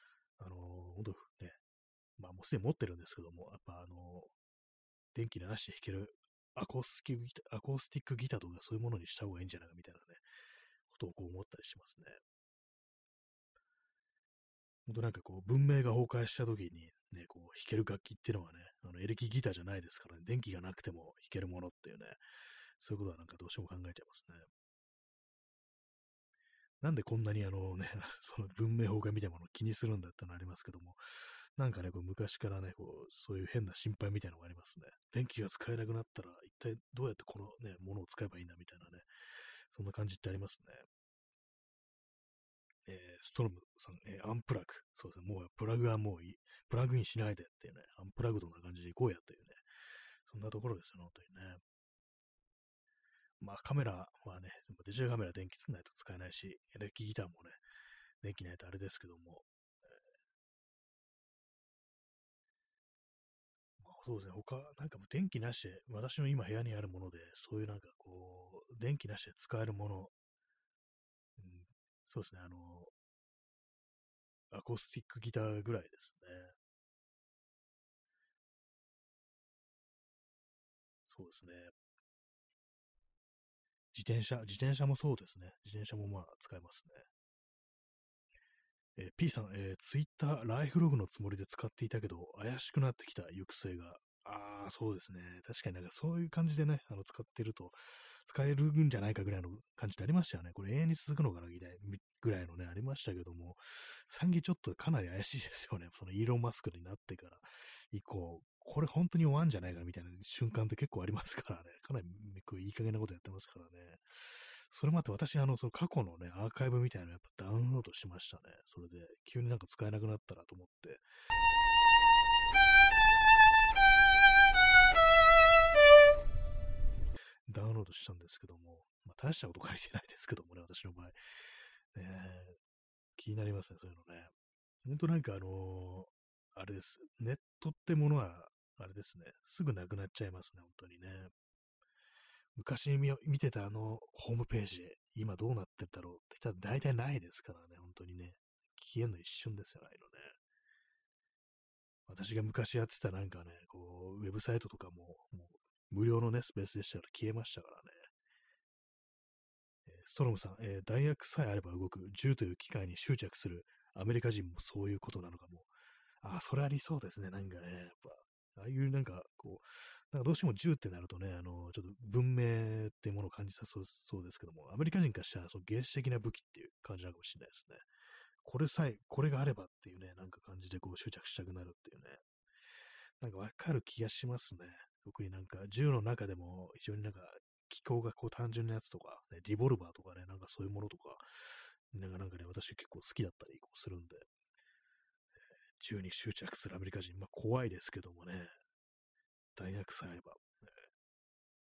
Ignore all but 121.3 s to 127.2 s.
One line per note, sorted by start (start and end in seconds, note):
121.30 122.52 A#5
122.53 122.91 G5
122.91 123.72 A5
123.75 124.53 G5
124.53 124.93 F#5
124.94 125.74 E5
125.74 126.15 D5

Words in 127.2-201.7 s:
ダウンロードしたんですけども、まあ、大したこと書いてないですけどもね、私の場合。ね、気になりますね、そういうのね。本当なんかあのー、あれです。ネットってものは、あれですね、すぐなくなっちゃいますね、本当にね。昔見てたあのホームページ、今どうなってんだろうって言ったら大体ないですからね、本当にね。消えんの一瞬ですよ、ないのね。私が昔やってたなんかね、こう、ウェブサイトとかも、もう無料のね、スペースでしたから消えましたからね。ストロムさん、えー、弾薬さえあれば動く銃という機械に執着するアメリカ人もそういうことなのかも。あ、それありそうですね、なんかね。やっぱああいうなんか、こう、なんかどうしても銃ってなるとね、あの、ちょっと文明っていうものを感じさそうそうですけども、アメリカ人からしたらその原始的な武器っていう感じなのかもしれないですね。これさえ、これがあればっていうね、なんか感じでこう執着したくなるっていうね。なんかわかる気がしますね。特になんか銃の中でも非常になんか気候がこう単純なやつとか、ね、リボルバーとかね、なんかそういうものとか、なんかなんかね、私結構好きだったりこうするんで、銃に執着するアメリカ人、まあ怖いですけどもね、弾薬さえあれば、